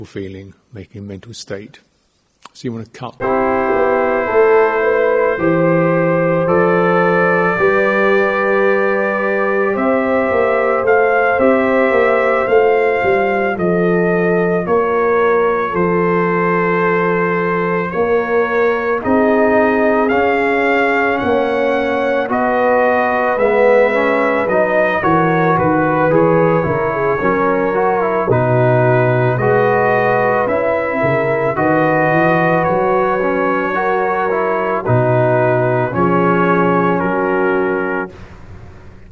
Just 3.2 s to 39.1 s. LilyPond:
<<
  \new Staff \with { instrumentName = "trumpet" } { \time 4/4 \tempo 4 = 55 c''2. d''4~ | d''2 e''4 f''8 e''8~ | e''8 f''4 dis''4 cis''4 c''8~ | c''4. cis''4 dis''4 f''8~ |
f''8 fis''4 dis''4 e''4 dis''8 | cis''8 b'8 cis''2 b'4 | dis''4 e''4 dis''4 cis''4~ | cis''4 b'4 cis''4 ais'4 | }
  \new Staff \with { instrumentName = "horn" } { \time 4/4 g'4 a'8 b'8 c''2 | b'2 c''2~ | c''4. a'4 ais'4 a'8~ | a'4. ais'4 gis'4.~ |
gis'8 cis''4 b'2~ b'8 | ais'8 b'4 ais'16 gis'16 ais'4 fis'4 | b'4. ais'8 b'2 | ais'4 fis'4 gis'4 fis'4 | }
  \new Staff \with { instrumentName = "trombone" } { \time 4/4 e'2 g'4 a'4 | g'2. a'8 g'8~ | g'8 f'2.~ f'8~ | f'2~ f'8 dis'4 cis'8~ |
cis'4. fis'4 b8 cis'8 dis'8 | fis'4 gis'8 e'8 cis'8 fis'16 e'16 dis'4 | fis'4 e'4 fis'4. cis'8 | fis'8 e'8 dis'4 cis'2 | }
  \new Staff \with { instrumentName = "tuba" } { \time 4/4 c'8 b8 a4 e4 f4 | g2 c'8 ais8 a8 c'8 | ais8 a8 g8 f4 ais4 f8~ | f4. ais4 c'4 cis'8~ |
cis'8 ais4 b4 gis4 fis8 | e8 dis8 e8 cis8 fis4 b,4 | gis4 cis'8 cis8 dis8 e8 fis4~ | fis4 b,4 f4 fis4 | }
>>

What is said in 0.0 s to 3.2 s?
feeling, making a mental state. So you want to cut